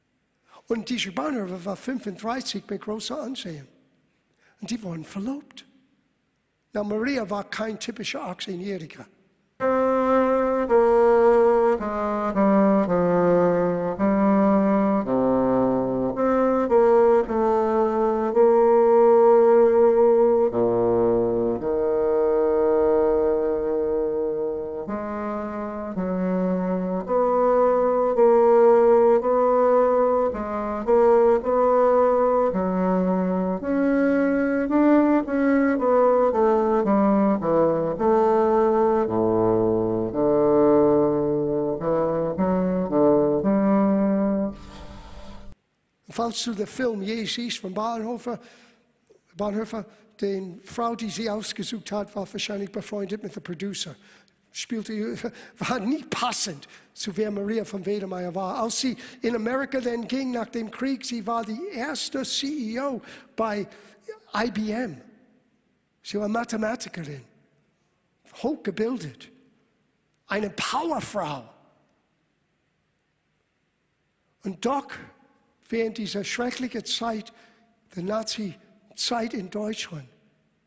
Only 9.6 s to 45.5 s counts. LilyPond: \new Staff \with { instrumentName = "bassoon" } { \time 4/4 \tempo 4 = 55 c'4 ais4 gis8 g8 f4 | g4 c4 c'8 ais8 a4 | ais2 ais,4 dis4~ | dis2 gis4 fis4 |
b4 ais4 b4 gis8 ais8 | b4 fis4 cis'4 d'8 cis'8 | b8 a8 g8 e8 a4 a,4 | d4. e8 fis8 d8 g4 | }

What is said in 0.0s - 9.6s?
Und die Bonhoeffer war 35 mit großer Ansehen. Und die wurden verlobt. Na, Maria war kein typischer 18-Jähriger.